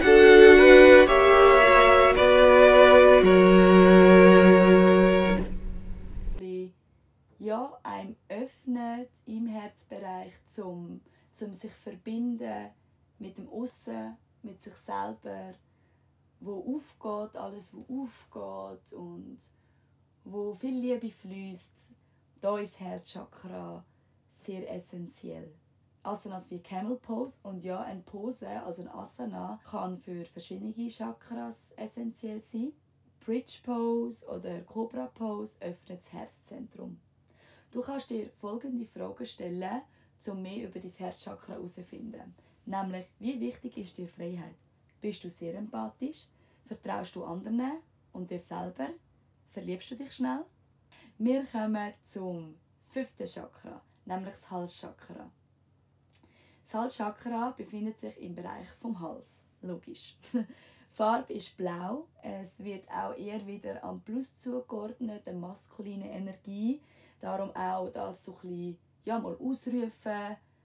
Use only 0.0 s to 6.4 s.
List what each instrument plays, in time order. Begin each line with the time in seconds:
0.00 cello D4, viola F#4, violin A4 F#5
0.57 violin B4
1.06 cello A#3, viola G4, violin C#5 E5
1.62 viola F#4
2.15 cello B3, violin B4 D5
3.22 cello F#3, violin A#4 C#5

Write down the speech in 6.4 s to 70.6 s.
bisschen, ja, einem öffnet im Herzbereich, zum, zum sich verbinden mit dem Aussen, mit sich selber, wo aufgeht, alles wo aufgeht und wo viel Liebe fließt, da ist das Herzchakra sehr essentiell. Asanas wie Camel Pose. Und ja, eine Pose, also ein Asana, kann für verschiedene Chakras essentiell sein. Bridge Pose oder Cobra Pose öffnet das Herzzentrum. Du kannst dir folgende Fragen stellen, um mehr über dein Herzchakra herauszufinden. Nämlich, wie wichtig ist dir Freiheit? Bist du sehr empathisch? Vertraust du anderen und dir selber? Verliebst du dich schnell? Wir kommen zum fünften Chakra, nämlich das Halschakra. Das Halschakra befindet sich im Bereich vom Hals. Logisch. Farbe ist blau. Es wird auch eher wieder am Plus zugeordnet, der maskuline Energie. Darum auch das so ein bisschen, ja, mal ausrufen,